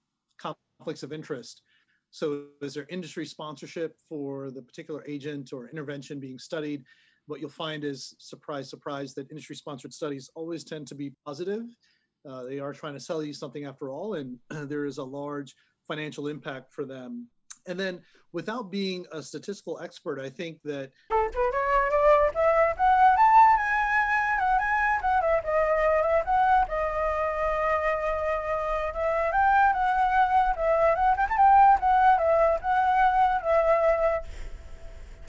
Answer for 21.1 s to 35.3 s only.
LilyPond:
\new Staff \with { instrumentName = "flute" } { \time 4/4 \tempo 4 = 146 a'8 b'8 cis''4 d''4 e''4 | fis''4 a''4 gis''2 | fis''8 gis''4 fis''8 e''8 dis''4. | e''8 fis''4 dis''2~ dis''8~ |
dis''2. e''4 | g''4 fis''2 e''4 | fis''8 g''16 a''16 g''4 fis''4 e''4 | fis''2 e''2 | }